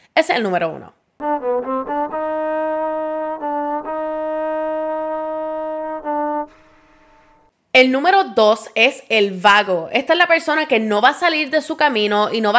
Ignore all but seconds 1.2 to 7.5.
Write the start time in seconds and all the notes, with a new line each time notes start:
1.20 D4
1.40 B3
1.63 C4
1.87 D4
2.11 D#4
3.40 D4
3.85 D#4
6.03 D4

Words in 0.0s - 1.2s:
Ese es el número uno.